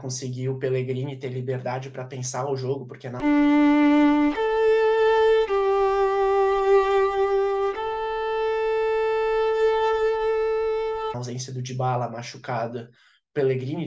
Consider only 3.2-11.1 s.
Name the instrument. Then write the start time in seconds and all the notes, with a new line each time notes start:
violin
3.20 D4
4.35 A4
5.47 G4
7.75 A4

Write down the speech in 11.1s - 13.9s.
ausência do Dybala machucado, o Pellegrini